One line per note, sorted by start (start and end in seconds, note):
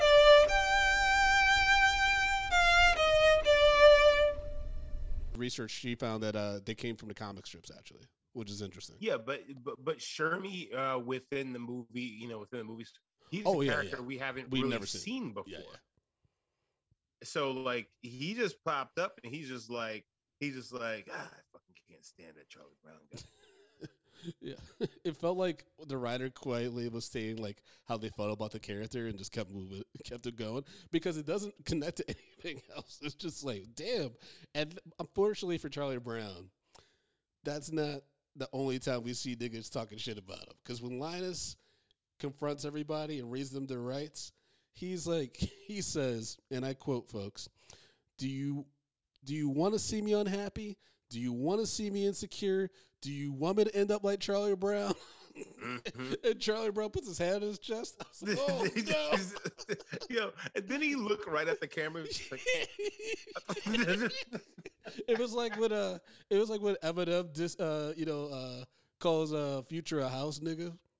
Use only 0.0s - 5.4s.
0.00 0.45 D5
0.48 2.50 G5
2.50 2.95 F5
2.96 3.41 D#5
3.44 4.35 D5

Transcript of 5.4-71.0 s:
research, she found that uh they came from the comic strips actually, which is interesting. Yeah, but but but Shermie uh, within the movie, you know, within the movies, he's Oh, a yeah, character yeah. we haven't We've really never seen. seen, before. Yeah. So like, he just popped up and he's just like, he's just like, ah, I fucking can't stand that Charlie Brown guy. Yeah, it felt like the writer quietly was saying like how they felt about the character and just kept moving, kept it going because it doesn't connect to anything else. It's just like damn. And unfortunately for Charlie Brown, that's not the only time we see niggas talking shit about him. Because when Linus confronts everybody and reads them their rights, he's like he says, and I quote, folks, "Do you do you want to see me unhappy? Do you want to see me insecure? Do you want me to end up like Charlie Brown? and Charlie Brown puts his hand on his chest. I was like, oh, no. Yo, and then he looked right at the camera. like, it was like when uh, it was like when Eminem dis, uh, you know, uh, calls uh, Future a house nigga